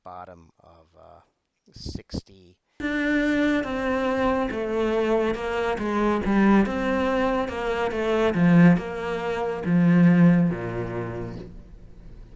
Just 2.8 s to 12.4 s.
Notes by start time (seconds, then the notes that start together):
2.80 D4
3.63 C4
4.50 A3
5.34 A#3
5.78 G#3
6.25 G3
6.66 C4
7.48 A#3
7.91 A3
8.34 F3
8.77 A#3
9.65 F3
10.49 A#2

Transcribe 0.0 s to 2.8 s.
bottom of uh, 60